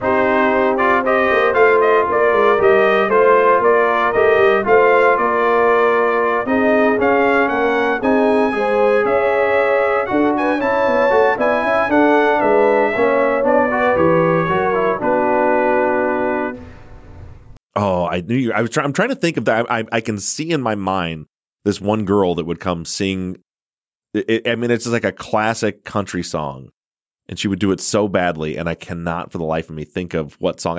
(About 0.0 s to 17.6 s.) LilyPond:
<<
  \new Staff \with { instrumentName = "trumpet" } { \time 4/4 \tempo 4 = 116 c''4. d''8 dis''4 f''8 dis''8 | d''4 dis''4 c''4 d''4 | dis''4 f''4 d''2~ | d''8 dis''4 f''4 fis''4 gis''8~ |
gis''4. e''2 fis''8 | gis''8 a''4. gis''4 fis''4 | e''2 d''4 cis''4~ | cis''4 b'2. | }
  \new Staff \with { instrumentName = "horn" } { \time 4/4 g'2 c''2 | ais'2 c''4 ais'4~ | ais'4 c''4 ais'2~ | ais'8 gis'2 ais'4 gis'8~ |
gis'8 c''4 cis''2 a'8 | b'8 cis''4. d''8 e''8 a'4 | b'4 cis''4. b'4. | ais'4 fis'2. | }
  \new Staff \with { instrumentName = "trombone" } { \time 4/4 dis'4. f'8 g'4 f'4~ | f'4 g'4 f'2 | g'4 f'2.~ | f'8 dis'4 cis'2 dis'8~ |
dis'8 gis'2. fis'8~ | fis'8 e'4 fis'8 e'4 d'4~ | d'4 cis'4 d'8 fis'8 g'4 | fis'8 e'8 d'2. | }
  \new Staff \with { instrumentName = "tuba" } { \time 4/4 c'2~ c'8 ais8 a4 | ais8 gis8 g4 a4 ais4 | a8 g8 a4 ais2~ | ais8 c'4 cis'4 ais4 c'8~ |
c'8 gis4 cis'2 d'8~ | d'8 cis'8 b8 a8 b8 cis'8 d'4 | gis4 ais4 b4 e4 | fis4 b2. | }
>>